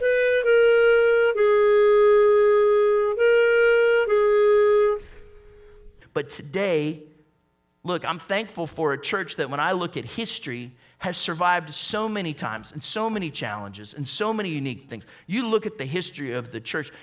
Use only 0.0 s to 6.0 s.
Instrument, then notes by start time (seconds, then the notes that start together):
clarinet
0.00 B4
0.44 A#4
1.35 G#4
3.16 A#4
4.06 G#4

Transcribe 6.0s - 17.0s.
But today, look, I'm thankful for a church that when I look at history, has survived so many times and so many challenges and so many unique things. You look at the history of the church.